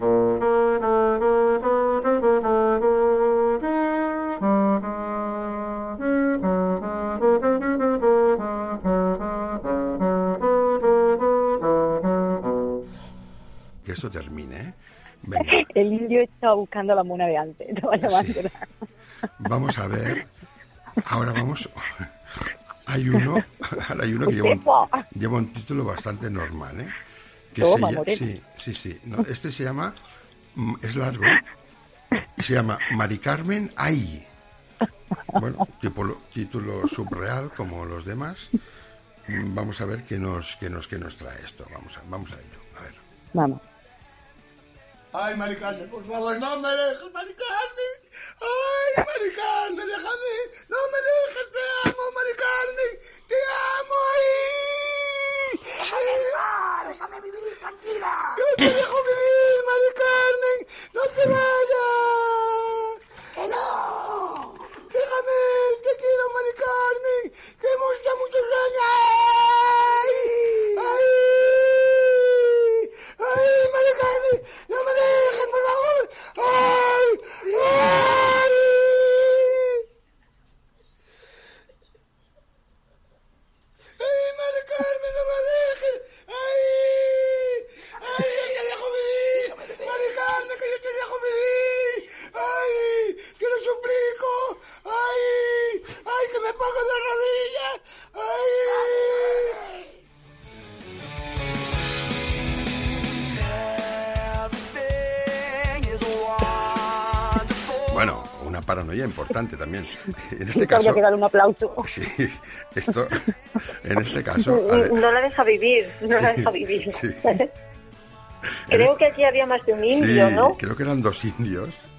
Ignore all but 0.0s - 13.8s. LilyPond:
\new Staff \with { instrumentName = "bassoon" } { \time 4/4 \tempo 4 = 150 ais,4 ais4 a4 ais4 | b4 c'8 ais8 a4 ais4~ | ais4 dis'2 g4 | gis2. cis'4 |
fis4 gis4 ais8 c'8 cis'8 c'8 | ais4 gis4 fis4 gis4 | cis4 fis4 b4 ais4 | b4 e4 fis4 b,4 | }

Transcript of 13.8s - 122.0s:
que esto termine. ¿eh? Venga. El indio estaba buscando la mona de antes. Estaba llamándola. Vamos a ver. Ahora vamos. Hay uno, hay uno que lleva un, Josefa. lleva un título bastante normal, ¿eh? Que Toma, sí, sí, sí. No, este se llama, es largo, y se llama Mari Carmen Ay. Bueno, tipo- título subreal como los demás. Mm, Vamos a ver qué nos, qué nos, qué nos trae esto. Vamos a, vamos a ello. A ver. Vamos. Ay, Maricarne, por favor, no me dejes, Maricarne. Ay, Maricarne, déjame. No me dejes, te amo, Maricarne. Te amo. Ay. Déjame, déjame vivir, tranquila. Yo te dejo vivir, Maricarne. No te vayas. Que no. Déjame, te quiero, Maricarne. Que hemos muchos años. Ay. Ay. ¡Ay, Carmen! ¡No me dejes, por favor! ¡Ay! ¡Ay! ¡Ay, María Carmen, no me dejes! ¡Ay! ¡Ay, yo te dejo vivir! ¡María Carmen, que yo te dejo vivir! ¡Ay! ¡Te lo suplico! ¡Ay! ¡Ay, que me pongo de rodillas! ¡Ay! Bueno, una paranoia importante también. En este Habría caso, que dar un aplauso. sí, esto, en este caso, No la deja vivir, no la deja vivir. sí. Creo que aquí había más de un indio, sí, ¿no? creo que eran dos indios.